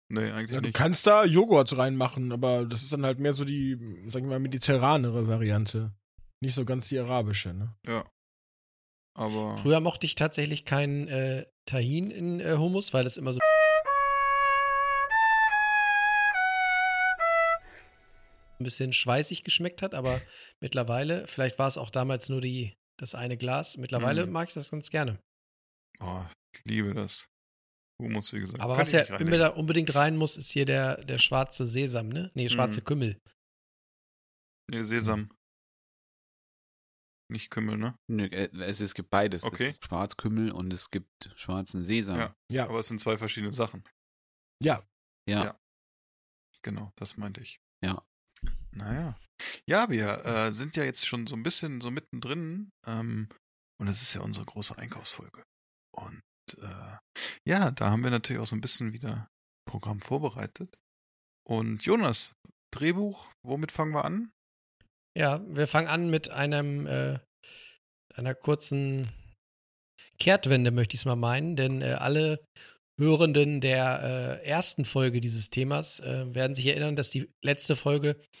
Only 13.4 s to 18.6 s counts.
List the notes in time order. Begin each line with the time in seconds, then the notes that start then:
13.40 D#5
13.85 C#5
15.09 A5
15.50 G#5
16.33 F#5
17.18 E5